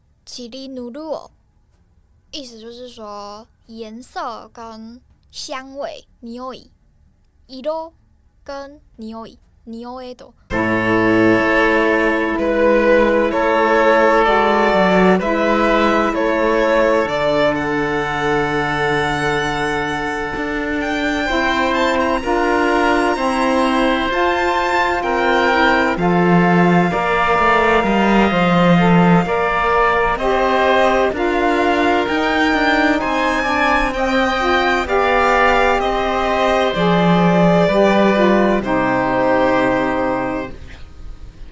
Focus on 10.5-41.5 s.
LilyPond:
<<
  \new Staff \with { instrumentName = "violin" } { \time 4/4 \tempo 4 = 64 cis''2 b'4 cis''4 | d''4 e''4 cis''4 d''8 fis''8~ | fis''2. g''4 | a''16 ais''2~ ais''16 a''4 g''8~ |
g''8 f''2.~ f''8~ | f''4 dis''4 f''4 g''4 | gis''4 g''4 f''4 dis''4 | d''2 c''2 | }
  \new Staff \with { instrumentName = "oboe" } { \time 4/4 a'2 b'4 a'4~ | a'4 b'4 a'2~ | a'2.~ a'8 c''8~ | c''8 ais'4 c''2 ais'8~ |
ais'8 a'4 d''4 dis''4. | d''4 c''4 ais'2 | c''8 d''8 dis''4 d''4 c''4~ | c''4 b'4 g'2 | }
  \new Staff \with { instrumentName = "saxophone" } { \time 4/4 e'1 | fis'4 e'2 d'4~ | d'2.~ d'8 e'8~ | e'8 f'4 c'4 f'4. |
e'8 f'4 ais'4. c''8 a'8 | ais'4 g'4 f'4 dis'4~ | dis'8 d'8 c'8 f'8 g'2 | gis'4 g'8 f'8 dis'2 | }
  \new Staff \with { instrumentName = "cello" } { \time 4/4 a,4 a4 gis4 a4 | gis8 fis8 gis4 a4 d4~ | d2~ d8 d'4 c'8~ | c'8 d'4 e'4 f'4 c'8~ |
c'8 f4 ais8 a8 g8 f4 | ais4 c'4 d'4 dis'8 d'8 | c'2 b4 c'4 | f4 g4 c2 | }
>>